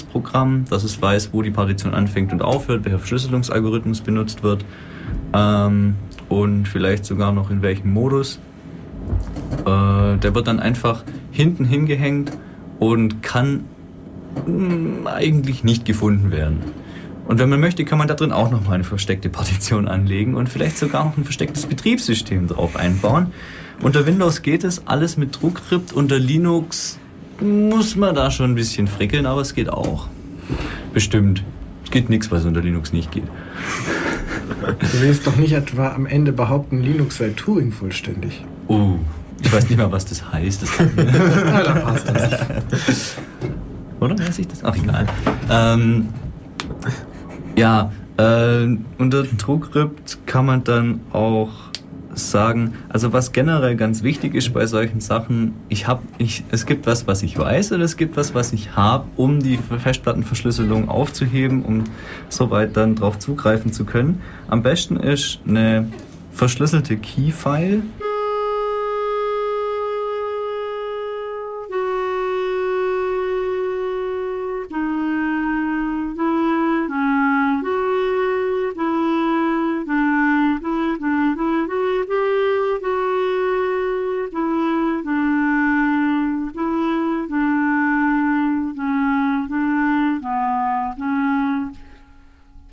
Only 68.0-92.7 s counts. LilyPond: \new Staff \with { instrumentName = "clarinet" } { \time 4/4 \tempo 4 = 81 gis'1~ | gis'4 fis'2.~ | fis'4 dis'2 e'4 | cis'4 fis'4. e'4. |
d'4 e'8 d'8 e'8 fis'8 g'4 | fis'2 e'4 d'4~ | d'4 e'4 d'2 | cis'4 d'4 b4 cis'4 | }